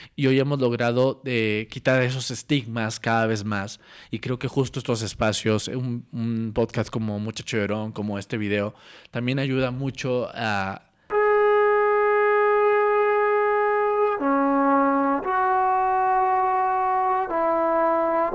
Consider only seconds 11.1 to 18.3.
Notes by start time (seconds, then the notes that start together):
11.10 G#4
14.19 C#4
15.23 F#4
17.29 E4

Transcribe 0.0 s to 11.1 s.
y hoy hemos logrado eh, quitar esos estigmas cada vez más y creo que justo estos espacios, un, podcast como Muchacho Verón, como este video, también ayuda mucho a,